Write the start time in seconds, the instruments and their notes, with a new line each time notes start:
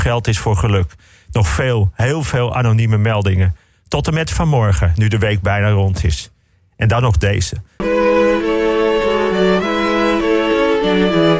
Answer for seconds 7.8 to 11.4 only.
7.80 cello G#3, viola E4, violin B4
8.40 cello A3, violin A4 C#5
9.03 cello G#3, viola F#4
9.31 cello F#3, violin D5
9.60 cello G#3, viola E4, violin B4 E5
10.19 cello A3, violin A4 C#5
10.52 cello C#4
10.80 cello F#3, viola D4, violin D5
11.08 cello E3, viola E4, violin G#4